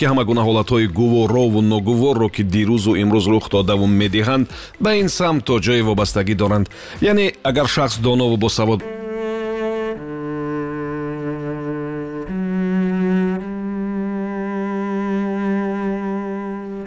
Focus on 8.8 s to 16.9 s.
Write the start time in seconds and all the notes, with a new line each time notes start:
8.80 A3
9.95 D3
12.28 F#3
13.39 G3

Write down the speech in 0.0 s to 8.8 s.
ҳама гуна ҳолатҳои гуворову ногуворро ки дирӯзу имрӯз рух додаву медиҳанд ба ин самт то ҷое вобастагӣ доранд. Яъне агар шахс донову босавод